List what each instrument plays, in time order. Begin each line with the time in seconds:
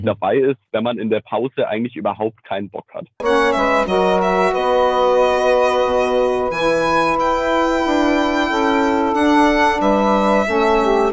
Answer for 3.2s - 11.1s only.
3.20 bassoon A#3, saxophone C#4 C#5, violin F#5
3.52 bassoon G#3, saxophone B4, violin E5
3.85 bassoon F#3, saxophone F#4 A#4, violin D#5
4.21 violin E5
4.51 bassoon B3, saxophone B4, violin D#5
5.84 bassoon B2
6.50 bassoon E3, saxophone E4, violin G#5
7.15 bassoon E4, violin G5
7.85 bassoon D4
8.49 bassoon C#4, saxophone A4
9.13 bassoon D4, saxophone D4, violin F#5
9.79 bassoon G3, saxophone B4, violin E5
10.44 bassoon A3, saxophone C#4 A4
10.81 saxophone G4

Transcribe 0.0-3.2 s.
dabei ist, wenn man in der Pause eigentlich überhaupt keinen Bock hat.